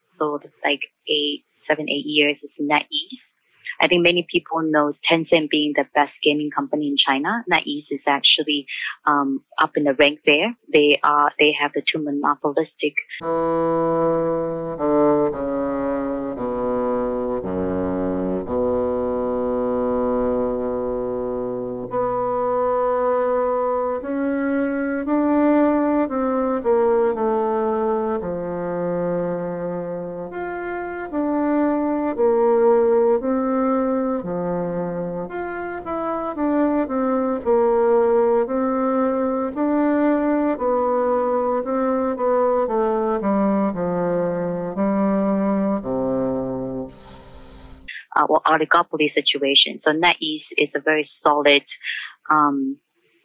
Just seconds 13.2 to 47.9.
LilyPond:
\new Staff \with { instrumentName = "bassoon" } { \time 4/4 \tempo 4 = 57 e4. d8 cis4 b,4 | fis,4 b,2.~ | b,16 b2 cis'4 d'8.~ | d'16 c'8 ais8 a4 f4.~ f16~ |
f16 f'8. d'4 ais4 c'4 | f4 f'8 e'8 d'8 c'8 ais4 | c'4 d'4 b4 c'8 b8 | a8 g8 f4 g4 c4 | }